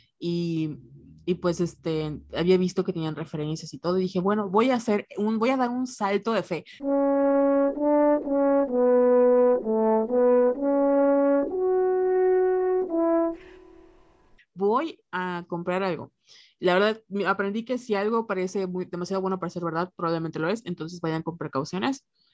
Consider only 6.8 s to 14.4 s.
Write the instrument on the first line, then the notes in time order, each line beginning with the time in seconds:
horn
6.80 C#4
7.75 D4
8.24 C#4
8.67 B3
9.63 A3
10.08 B3
10.54 C#4
11.50 F#4
12.89 E4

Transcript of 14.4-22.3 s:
Voy a comprar algo la verdad, aprendí que si algo parece muy, demasiado bueno para ser verdad, probablemente lo es, entonces vayan con precauciones